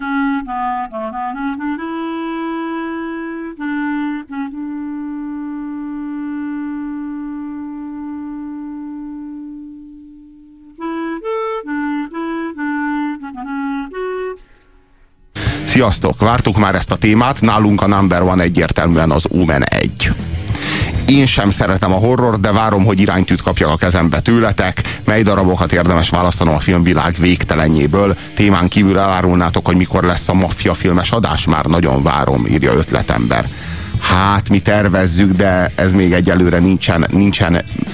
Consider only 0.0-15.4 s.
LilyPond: \new Staff \with { instrumentName = "clarinet" } { \time 4/4 \tempo 4 = 134 cis'4 b4 a8 b8 cis'8 d'8 | e'1 | d'4. cis'8 d'2~ | d'1~ |
d'1~ | d'1 | e'4 a'4 d'4 e'4 | d'4. cis'16 b16 cis'4 fis'4 | }